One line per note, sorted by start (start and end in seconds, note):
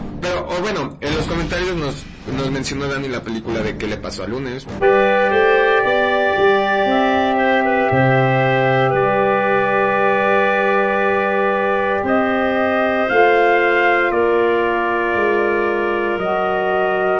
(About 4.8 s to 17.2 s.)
4.80 5.32 G3
4.80 13.07 G4
4.80 5.30 B4
4.80 6.88 D5
5.30 5.83 A3
5.30 5.82 C5
5.83 6.35 B3
5.83 7.36 D5
6.36 6.84 G3
6.84 7.88 C4
6.84 8.94 E5
7.36 7.62 C5
7.64 7.90 B4
7.91 8.93 C3
7.91 8.89 C5
8.89 12.03 G3
8.89 12.00 B4
8.89 12.05 D5
12.03 13.06 C4
12.03 14.11 C5
12.03 13.09 D#5
13.09 14.10 A3
13.09 16.19 F4
13.09 14.11 F5
14.10 15.14 A#3
14.10 17.19 A#4
14.10 16.18 D5
15.14 16.17 G#3
16.17 17.19 F#3
16.17 17.19 F#4
16.17 17.19 D#5